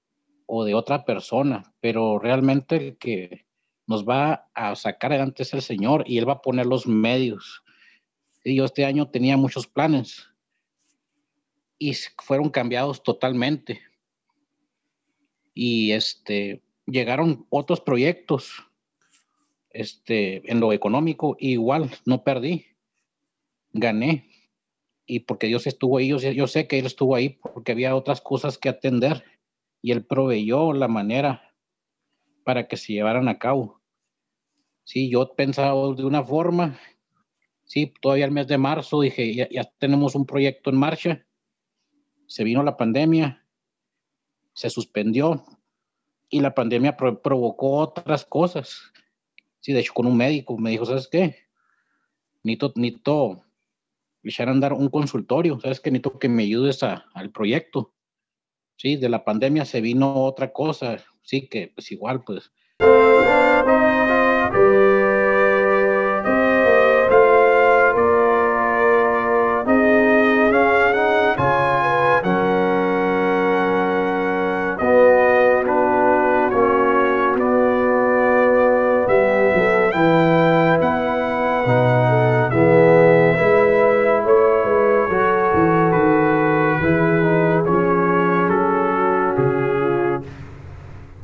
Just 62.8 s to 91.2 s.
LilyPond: <<
  \new Staff \with { instrumentName = "trumpet" } { \time 4/4 \tempo 4 = 70 f''4 dis''4 d''2 | dis''4 f''4 d''2 | dis''4 f''8 fis''8 gis''4 fis''4~ | fis''2 dis''4 b'4 |
cis''4 d''2 e''4 | g''4 fis''2 e''4~ | e''4 cis''2 b'4~ | b'4 cis''4 a'4 gis'4 | }
  \new Staff \with { instrumentName = "horn" } { \time 4/4 c''2 b'2 | c''2 ais'2 | gis'2 cis''8 b'8 ais'4~ | ais'2 fis'2~ |
fis'2. g'8 a'8 | b'2~ b'8 a'8 gis'4 | b'4 cis''8 b'8 a'2 | gis'2~ gis'8 fis'4 f'8 | }
  \new Staff \with { instrumentName = "trombone" } { \time 4/4 c'8 d'8 dis'8 f'8 g'2~ | g'4 f'2. | dis'4 cis'8 dis'8 f'4 cis'4~ | cis'2 b4 d'4 |
cis'4 b2. | e'2 dis'4 b4 | e'2 fis'2 | e'8 dis'8 cis'2. | }
  \new Staff \with { instrumentName = "tuba" } { \time 4/4 a8 b8 c'4 g2 | c'8 ais8 a4 ais2 | c'4 cis'4 cis4 fis4~ | fis2 b2 |
ais4 b2 g8 fis8 | e4 b4 b,4 e4 | gis4 a8 gis8 fis8 e8 dis4 | e4 f4 fis4 cis4 | }
>>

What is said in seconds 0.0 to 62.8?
o de otra persona, pero realmente el que nos va a sacar adelante es el Señor y Él va a poner los medios yo este año tenía muchos planes y fueron cambiados totalmente. Y este, llegaron otros proyectos este, en lo económico, igual no perdí, gané. Y porque Dios estuvo ahí, yo, yo sé que Él estuvo ahí porque había otras cosas que atender y Él proveyó la manera para que se llevaran a cabo. Sí, yo pensaba de una forma sí, todavía el mes de marzo dije, ya, tenemos un proyecto en marcha, se vino la pandemia, se suspendió y la pandemia provocó otras cosas. Sí, de hecho con un médico me dijo, ¿sabes qué? Necesito, necesito echar a andar un consultorio, ¿sabes qué? Necesito que me ayudes al proyecto. Sí, de la pandemia se vino otra cosa, sí, que pues igual, pues